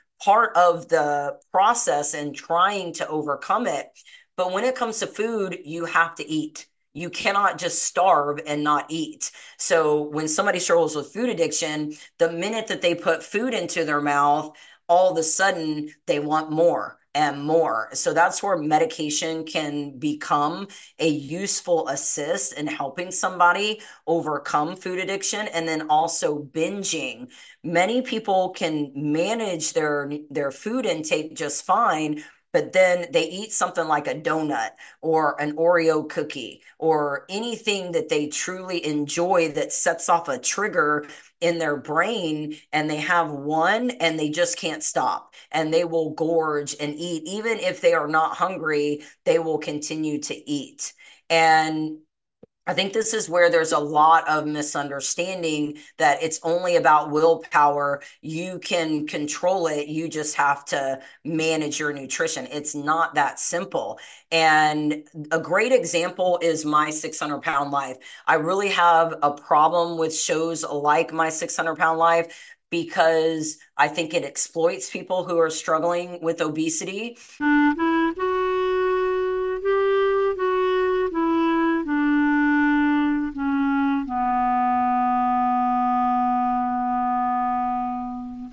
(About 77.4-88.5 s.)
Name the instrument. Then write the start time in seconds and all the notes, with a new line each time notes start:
clarinet
77.40 D4
77.75 E4
78.16 F#4
79.61 G4
80.35 F#4
81.10 E4
81.84 D4
83.33 C#4
84.05 B3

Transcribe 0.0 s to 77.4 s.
part of the process and trying to overcome it. But when it comes to food, you have to eat. You cannot just starve and not eat. So when somebody struggles with food addiction, the minute that they put food into their mouth, all of a sudden they want more and more. So that's where medication can become a useful assist in helping somebody overcome food addiction and then also binging. Many people can manage their their food intake just fine but then they eat something like a donut or an Oreo cookie or anything that they truly enjoy that sets off a trigger in their brain and they have one and they just can't stop and they will gorge and eat. Even if they are not hungry they will continue to eat. And I think this is where there's a lot of misunderstanding that it's only about willpower. You can control it. You just have to manage your nutrition. It's not that simple. And a great example is My 600 Pound Life. I really have a problem with shows like My 600 Pound Life because I think it exploits people who are struggling with obesity.